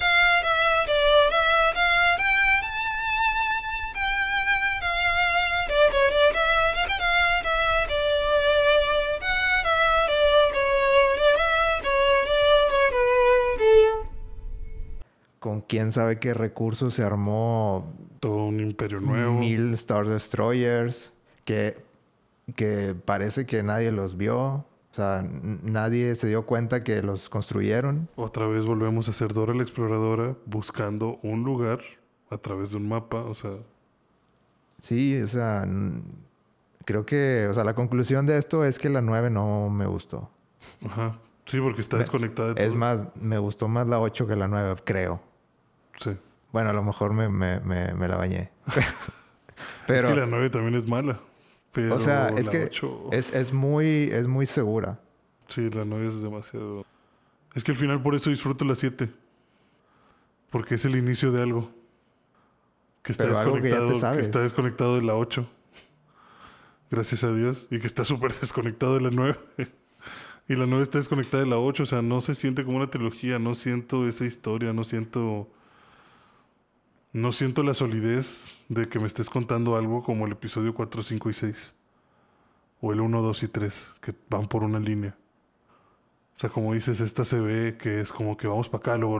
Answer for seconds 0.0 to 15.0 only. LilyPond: \new Staff \with { instrumentName = "violin" } { \time 4/4 \tempo 4 = 137 f''4 e''4 d''4 e''4 | f''4 g''4 a''2~ | a''4 g''2 f''4~ | f''4 d''8 cis''8 d''8 e''4 f''16 g''16 |
f''4 e''4 d''2~ | d''4 fis''4 e''4 d''4 | cis''4. d''8 e''4 cis''4 | d''4 cis''8 b'4. a'4 | }